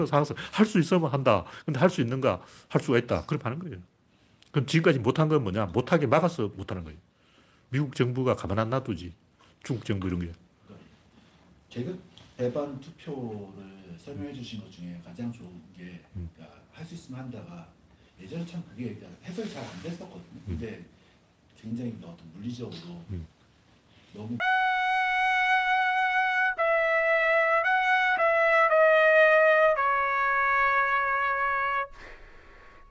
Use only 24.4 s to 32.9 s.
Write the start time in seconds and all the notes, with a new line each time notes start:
24.40 F#5
26.57 E5
27.63 F#5
28.17 E5
28.69 D#5
29.76 C#5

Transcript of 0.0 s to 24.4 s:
살아서 할수 있으면 한다. 근데 할수 있는가? 할 수가 있다. 그럼 하는 거예요. 그럼 지금까지 못한 건 뭐냐? 못하게 막아서 못하는 거예요. 미국 정부가 가만 안 놔두지. 중국 정부 이런 게. 계급 배반 투표를 설명해 주신 것 중에 가장 좋은 게 음. 할수 있으면 한다가 예전에 참 그게 해석이 잘안 됐었거든요. 근데 굉장히 그 어떤 물리적으로 음. 너무